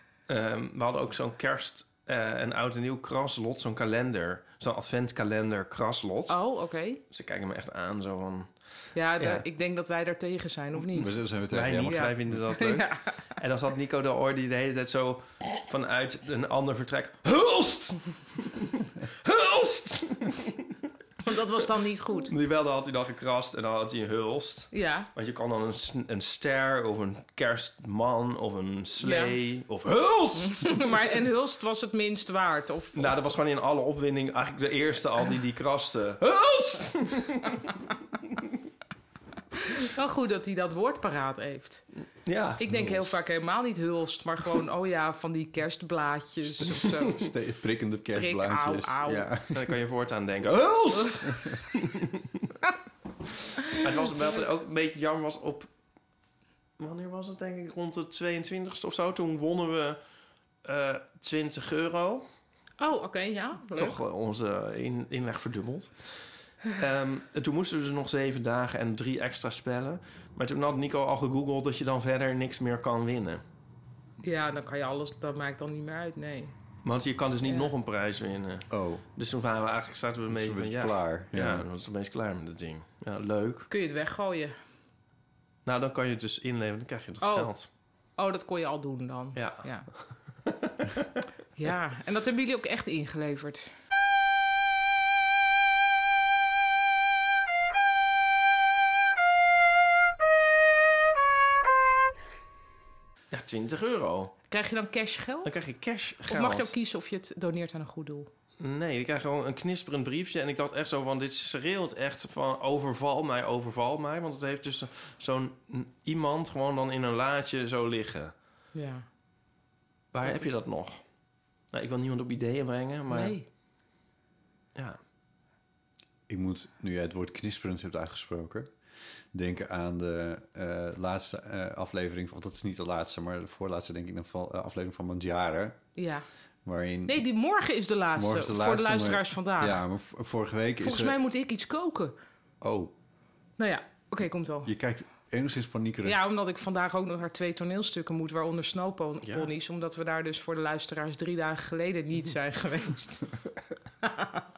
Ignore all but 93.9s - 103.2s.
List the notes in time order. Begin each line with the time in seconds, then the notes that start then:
93.90 G5
97.47 F5
97.73 G5
99.16 F5
100.19 D#5
101.15 C#5
101.65 C5